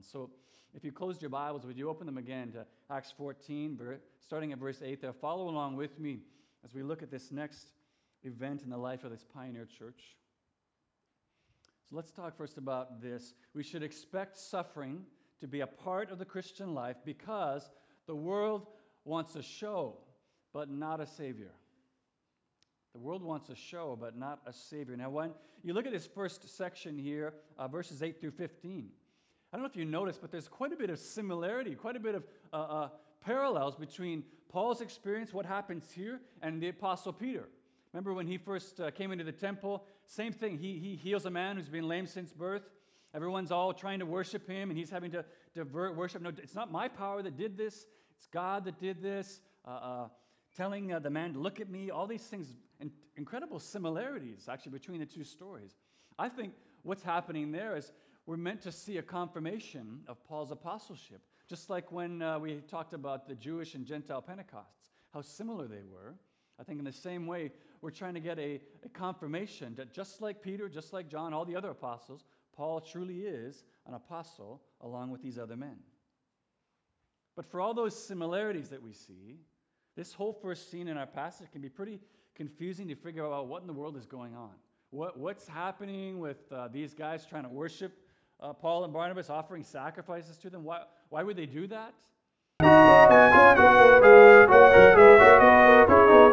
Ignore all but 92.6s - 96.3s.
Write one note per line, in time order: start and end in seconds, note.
92.60 92.85 D#4
92.60 93.31 F#4
92.60 93.30 D#5
92.60 93.08 A#5
92.86 93.09 C#4
93.09 93.32 B3
93.09 93.55 G#5
93.31 93.57 C#4
93.31 93.54 F4
93.31 93.55 C#5
93.55 93.78 B3
93.55 94.01 F#4
93.55 94.48 B4
93.55 94.01 F#5
93.78 94.01 A#3
94.01 94.47 G#3
94.01 94.47 G#4
94.01 94.49 F5
94.47 94.74 A#3
94.47 94.71 F#4
94.47 94.94 C#5
94.47 94.97 F#5
94.72 94.95 F#3
94.72 94.94 A#4
94.94 95.18 G#3
94.94 95.17 G#4
94.94 95.18 B4
94.94 95.39 E5
95.18 95.40 A#3
95.18 95.88 F#4
95.18 95.41 C#5
95.39 95.86 B3
95.39 95.66 B4
95.39 95.85 D#5
95.66 95.88 A#4
95.88 96.11 C#4
95.88 96.07 E4
95.88 96.33 G#4
95.88 96.33 C#5
96.07 96.33 B3
96.07 96.30 D#4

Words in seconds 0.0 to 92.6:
So if you closed your Bibles, would you open them again to Acts 14, starting at verse 8 there? Follow along with me as we look at this next event in the life of this pioneer church. So let's talk first about this. We should expect suffering to be a part of the Christian life because the world wants a show but not a Savior. The world wants a show, but not a Savior. Now, when you look at this first section here, uh, verses 8 through 15, I don't know if you noticed, but there's quite a bit of similarity, quite a bit of uh, uh, parallels between Paul's experience, what happens here, and the Apostle Peter. Remember when he first uh, came into the temple? Same thing. He, he heals a man who's been lame since birth. Everyone's all trying to worship him, and he's having to divert worship. No, it's not my power that did this, it's God that did this. Uh, uh, telling uh, the man to look at me, all these things, in- incredible similarities actually between the two stories. I think what's happening there is we're meant to see a confirmation of Paul's apostleship, just like when uh, we talked about the Jewish and Gentile Pentecosts, how similar they were. I think in the same way, we're trying to get a, a confirmation that just like Peter, just like John, all the other apostles, Paul truly is an apostle along with these other men. But for all those similarities that we see, this whole first scene in our passage can be pretty confusing to figure out what in the world is going on. What, what's happening with uh, these guys trying to worship uh, Paul and Barnabas, offering sacrifices to them? Why, why would they do that?